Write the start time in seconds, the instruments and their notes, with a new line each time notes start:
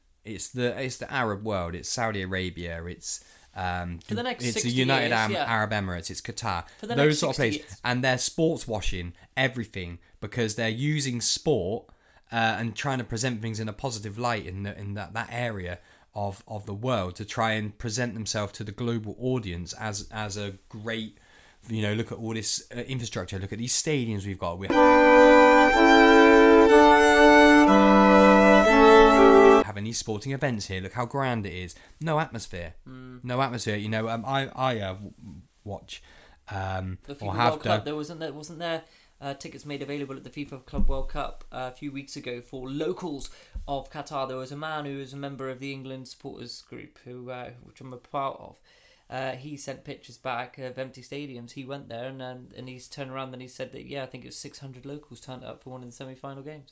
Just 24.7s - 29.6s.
24.70 bassoon B3, saxophone D4, violin B4 G5
25.71 bassoon C#4, saxophone E4, violin A4
26.67 saxophone D4, bassoon D4, violin F#5
27.66 bassoon G3, violin B4 E5
28.64 bassoon A3, saxophone C#4, violin A4
29.16 violin G4